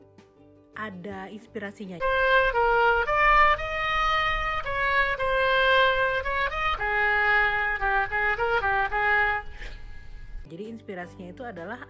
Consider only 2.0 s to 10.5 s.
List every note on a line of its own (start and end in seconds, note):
2.00 2.53 C5
2.53 3.06 A#4
3.06 3.57 D5
3.57 4.63 D#5
4.64 5.17 C#5
5.18 6.24 C5
6.24 6.50 C#5
6.50 6.76 D#5
6.78 7.79 G#4
7.79 8.06 G4
8.10 8.37 G#4
8.37 8.61 A#4
8.61 8.88 G4
8.91 9.44 G#4